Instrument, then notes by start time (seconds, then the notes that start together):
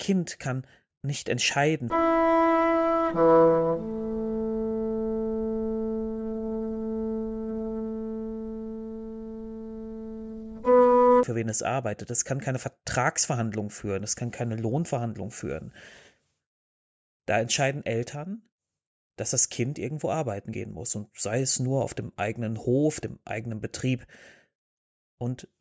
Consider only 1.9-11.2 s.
bassoon
1.90 E4
3.13 E3
3.76 A3
10.63 B3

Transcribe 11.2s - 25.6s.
für wen es arbeitet. Es kann keine Vertragsverhandlung führen. Es kann keine Lohnverhandlung führen. Da entscheiden Eltern, dass das Kind irgendwo arbeiten gehen muss und sei es nur auf dem eigenen Hof, dem eigenen Betrieb. Und